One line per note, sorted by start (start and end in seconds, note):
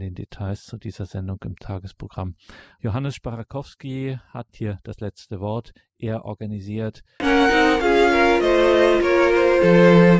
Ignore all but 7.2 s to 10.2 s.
7.20 7.50 A#3
7.20 7.48 C#4
7.20 7.82 A#4
7.20 7.80 F#5
7.48 7.80 C4
7.48 7.78 D#4
7.79 8.40 C#4
7.79 10.19 F4
7.79 8.12 G#4
7.79 8.40 F5
8.12 8.42 A#4
8.40 9.00 A3
8.40 9.01 C5
8.40 9.00 D#5
9.00 9.60 A#3
9.00 9.60 A#4
9.00 9.32 C#5
9.35 10.19 C5
9.60 10.19 F3
9.60 10.19 A4